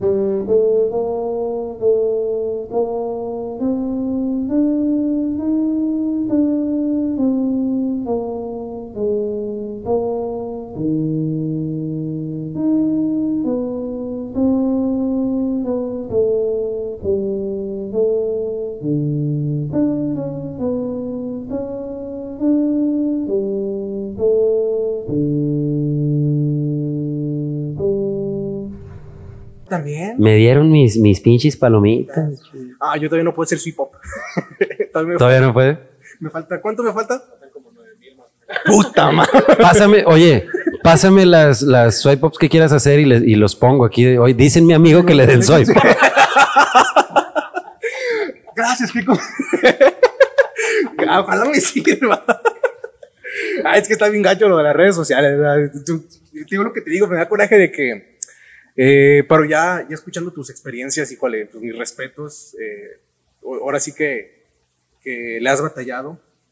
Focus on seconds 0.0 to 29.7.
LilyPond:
\new Staff \with { instrumentName = "tuba" } { \time 4/4 \tempo 4 = 67 g8 a8 ais4 a4 ais4 | c'4 d'4 dis'4 d'4 | c'4 ais4 gis4 ais4 | dis2 dis'4 b4 |
c'4. b8 a4 g4 | a4 d4 d'8 cis'8 b4 | cis'4 d'4 g4 a4 | d2. g4 | }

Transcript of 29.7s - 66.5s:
también. Me dieron mis, mis pinches palomitas. Ah, yo todavía no puedo ser sweet pop. todavía me, ¿Todavía no puede? me falta. ¿Cuánto me falta? Puta madre. Pásame, oye, pásame las, las swipe ups que quieras hacer y, les- y los pongo aquí. Hoy dicen mi amigo que le den swipe. Gracias, Kiko. Ojalá me sirva. Ah, es que está bien gacho lo de las redes sociales. ¿verdad? Te digo lo que te digo, me da coraje de que. eh, pero ya, ya escuchando tus experiencias, híjole, pues mis respetos. eh, ahora sí que, que le has batallado.